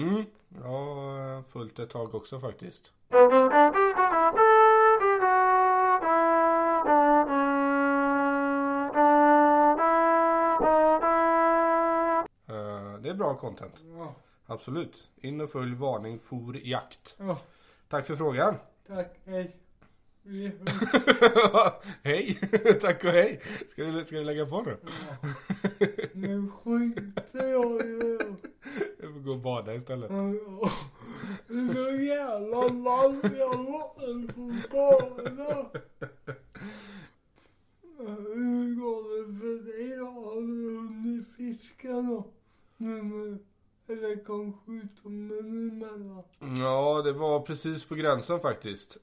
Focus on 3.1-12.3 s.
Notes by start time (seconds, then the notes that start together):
3.12 B3
3.29 C4
3.51 D4
3.74 G4
3.96 F#4
4.11 E4
4.36 A4
5.00 G4
5.20 F#4
6.01 E4
6.86 D4
7.26 C#4
8.93 D4
9.77 E4
10.62 D#4
11.01 E4